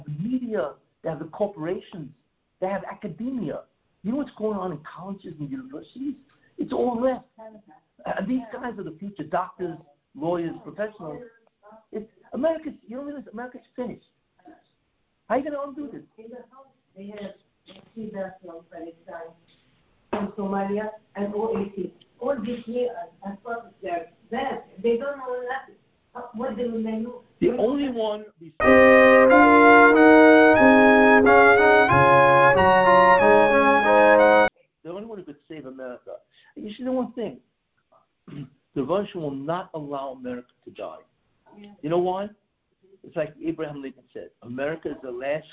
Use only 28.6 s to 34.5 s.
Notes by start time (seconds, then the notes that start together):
28.60 C4 G4 C5 D#5
29.29 D4 F4 F5
29.43 A#4
29.89 D#4 F#5
30.55 C4 G#4 G#5
31.23 C#4 F5
31.57 D#4 F#5
31.88 C#3 F4 C#5 G#5
32.54 F#3 F#4 A#5
32.85 F4
33.19 G#3 D#4 G#5
33.50 C#4
33.84 D#4 C5
34.18 F#5